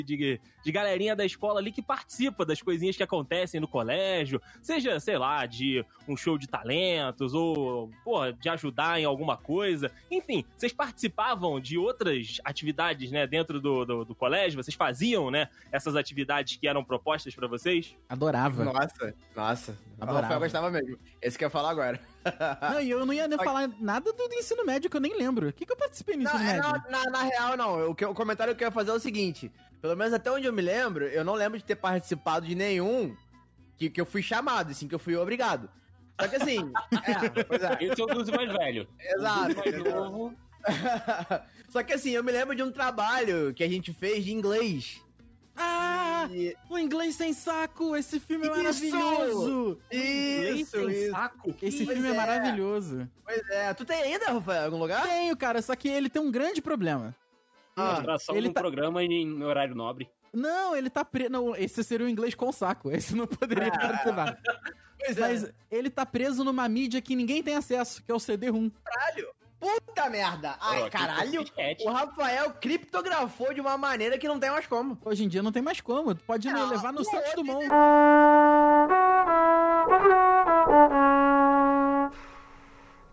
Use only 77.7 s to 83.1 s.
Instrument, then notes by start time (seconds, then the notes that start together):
trombone
77.70 D4
78.88 F#4
79.26 E4
79.89 F#4
80.01 G4
80.09 F#4
80.46 E4
80.69 D4
80.90 C#4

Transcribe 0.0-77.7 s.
de, de galerinha da escola ali que participa das coisinhas que acontecem no colégio, seja, sei lá, de um show de talentos ou, pô, de ajudar em alguma coisa. Enfim, vocês participavam de outras atividades, né, dentro do, do, do colégio? Vocês faziam, né, essas atividades que eram propostas pra vocês? Adorava. Nossa, nossa. Adorava. O Rafael gostava mesmo. Esse que eu ia falar agora. Não, e eu não ia nem falar nada do ensino médio que eu nem lembro. O que, que eu participei no Não, ensino é, médio? na, na- na real, não. O, que, o comentário que eu ia fazer é o seguinte: pelo menos até onde eu me lembro, eu não lembro de ter participado de nenhum que, que eu fui chamado, assim, que eu fui obrigado. Só que assim, é, pois é, Esse é o mais velho. exato. mais novo. Só que assim, eu me lembro de um trabalho que a gente fez de inglês. Ah! E- O Inglês Sem Saco! Esse filme é Isso! maravilhoso! Isso, Sem isso. saco. Esse Pois filme é. é. maravilhoso. Pois é. Tu tem ainda, Rafael, em algum lugar? Tenho, cara, só que ele tem um grande problema. Ah, ele tá- programa em horário nobre. Não, ele tá preso. Não, esse seria o inglês com saco. Esse não poderia participar. pois é. Mas ele tá preso numa mídia que ninguém tem acesso, que é o CD-ROM. Caralho. Puta merda. Ai, aqui caralho. tem. O Rafael criptografou de uma maneira que não tem mais como. Hoje em dia não tem mais como. Tu pode Ah, levar no Santos Dumont.